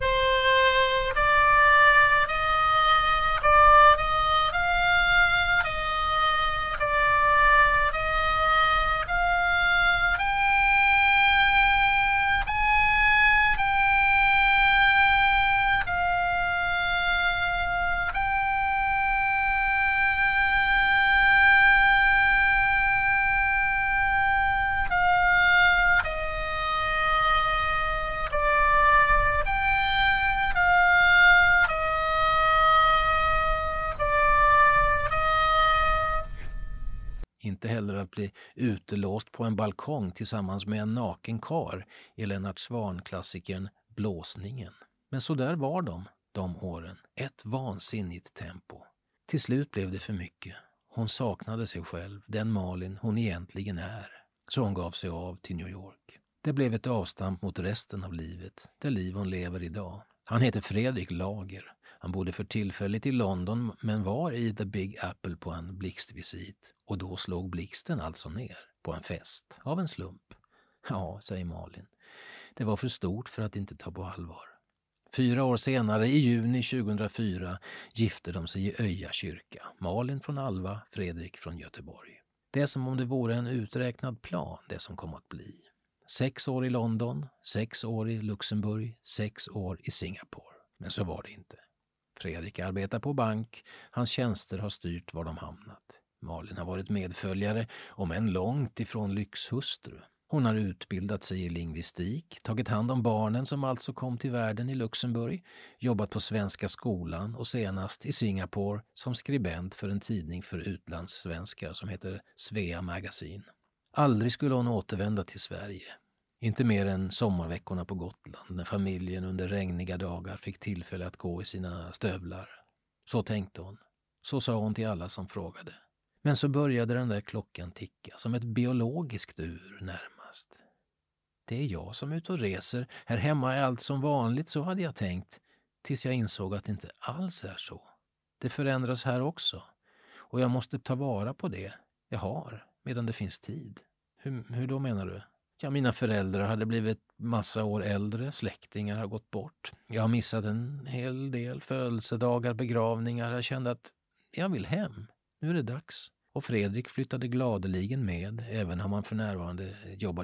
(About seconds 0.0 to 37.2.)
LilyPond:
\new Staff \with { instrumentName = "oboe" } { \time 4/4 \tempo 4 = 53 c''4 d''4 dis''4 d''8 dis''8 | f''4 dis''4 d''4 dis''4 | f''4 g''2 gis''4 | g''2 f''2 |
g''1~ | g''2 f''4 dis''4~ | dis''4 d''4 g''4 f''4 | dis''2 d''4 dis''4 | }